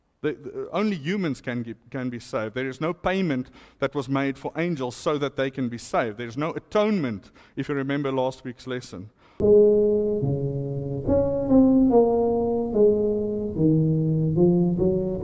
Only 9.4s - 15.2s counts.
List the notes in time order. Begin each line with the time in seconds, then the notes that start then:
9.40 G#3
10.21 C#3
11.07 C#4
11.48 C4
11.90 A#3
12.73 G#3
13.56 D#3
14.36 F3
14.78 F#3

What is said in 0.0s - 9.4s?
The, the, only humans can, get, can be saved. There is no payment that was made for angels so that they can be saved. There is no atonement, if you remember last week's lesson.